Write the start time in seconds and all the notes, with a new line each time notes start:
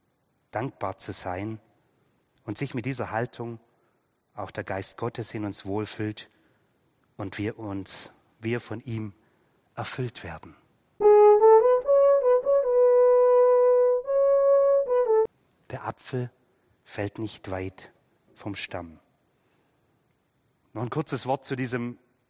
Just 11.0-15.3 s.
11.01 G#4
11.40 A4
11.60 B4
11.84 C#5
12.22 B4
12.43 C#5
12.63 B4
14.04 C#5
14.86 B4
15.06 A4